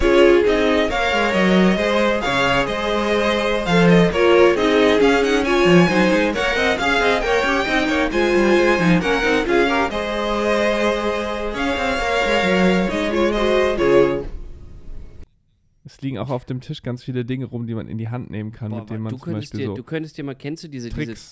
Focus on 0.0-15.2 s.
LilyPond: <<
  \new Staff \with { instrumentName = "violin" } { \time 4/4 \tempo 4 = 135 cis''4 dis''4 f''4 dis''4~ | dis''4 f''4 dis''2~ | dis''16 f''8 dis''8 cis''4 dis''4 f''8 fis''16~ | fis''16 gis''2 fis''4 f''8.~ |
f''16 g''2 gis''4.~ gis''16~ | gis''16 fis''4 f''4 dis''4.~ dis''16~ | dis''2 f''2~ | f''4 dis''8 cis''8 dis''4 cis''4 | }
  \new Staff \with { instrumentName = "violin" } { \time 4/4 gis'2 cis''2 | c''4 cis''4 c''2~ | c''4~ c''16 ais'4 gis'4.~ gis'16~ | gis'16 cis''4 c''4 cis''8 dis''8 f''8 dis''16~ |
dis''16 cis''4 dis''8 cis''8 c''4.~ c''16~ | c''16 ais'4 gis'8 ais'8 c''4.~ c''16~ | c''2 cis''2~ | cis''2 c''4 gis'4 | }
  \new Staff \with { instrumentName = "viola" } { \time 4/4 f'4 dis'4 ais'2 | gis'1~ | gis'16 a'4 f'4 dis'4 cis'8 dis'16~ | dis'16 f'4 dis'4 ais'4 gis'8.~ |
gis'16 ais'8 g'8 dis'4 f'4. dis'16~ | dis'16 cis'8 dis'8 f'8 g'8 gis'4.~ gis'16~ | gis'2. ais'4~ | ais'4 dis'8 f'8 fis'4 f'4 | }
  \new Staff \with { instrumentName = "cello" } { \time 4/4 cis'4 c'4 ais8 gis8 fis4 | gis4 cis4 gis2~ | gis16 f4 ais4 c'4 cis'8.~ | cis'8. f8 fis8 gis8 ais8 c'8 cis'8 c'16~ |
c'16 ais8 cis'8 c'8 ais8 gis8 g8 gis8 f16~ | f16 ais8 c'8 cis'4 gis4.~ gis16~ | gis2 cis'8 c'8 ais8 gis8 | fis4 gis2 cis4 | }
>>